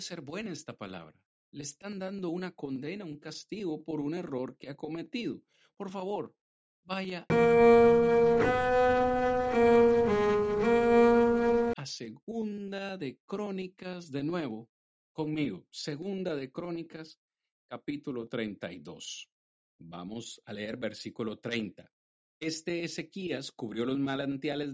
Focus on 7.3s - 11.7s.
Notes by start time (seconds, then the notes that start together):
7.30 A#3
8.43 B3
9.53 A#3
10.07 G#3
10.62 A#3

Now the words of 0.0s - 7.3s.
ser buena esta palabra? Le están dando una condena, un castigo por un error que ha cometido. Por favor, vaya